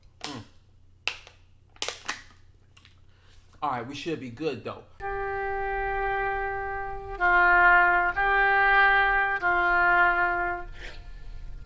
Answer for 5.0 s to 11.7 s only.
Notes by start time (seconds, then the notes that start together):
5.00 G4
7.18 F4
8.15 G4
9.40 F4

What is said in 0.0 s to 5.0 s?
Mm. All right we should be good though